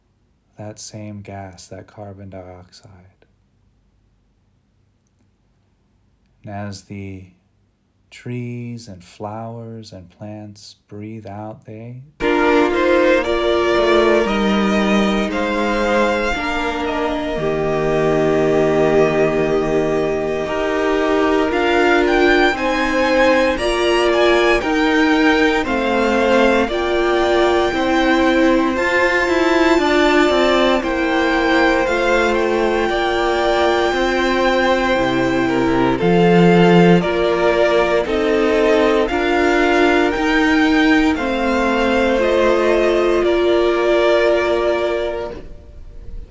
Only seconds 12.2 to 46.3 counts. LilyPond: <<
  \new Staff \with { instrumentName = "violin" } { \time 4/4 \tempo 4 = 58 ais'8 c''8 d''4 dis''4 f''4~ | f''8 dis''2.~ dis''8~ | dis''4 f''8 g''8 gis''4 ais''8 gis''8 | g''4 f''4 g''2 |
a''2 g''4 f''8 g''8~ | g''2. f''4 | d''4 dis''4 f''4 g''4 | f''4 dis''4 d''2 | }
  \new Staff \with { instrumentName = "violin" } { \time 4/4 f'4 ais'2 c''4 | ais'4 g'2. | ais'2 c''4 d''4 | ais'4 c''4 d''4 c''4~ |
c''4 d''4 c''2 | d''4 c''4. ais'8 a'4 | ais'4 a'4 ais'2 | c''2 ais'2 | }
  \new Staff \with { instrumentName = "viola" } { \time 4/4 d'8 dis'8 f'4 dis'2 | d'4 ais2. | g'4 f'4 dis'4 f'4 | dis'4 c'4 f'4 e'4 |
f'2 e'4 f'4~ | f'2 e'4 f'4~ | f'4 dis'4 f'4 dis'4 | c'4 f'2. | }
  \new Staff \with { instrumentName = "cello" } { \time 4/4 ais4. a8 g4 gis4 | ais4 dis2. | dis'4 d'4 c'4 ais4 | dis'4 a4 ais4 c'4 |
f'8 e'8 d'8 c'8 ais4 a4 | ais4 c'4 c4 f4 | ais4 c'4 d'4 dis'4 | a2 ais2 | }
>>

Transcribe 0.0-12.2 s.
that same gas, that carbon dioxide. And as the trees and flowers and plants breathe out, they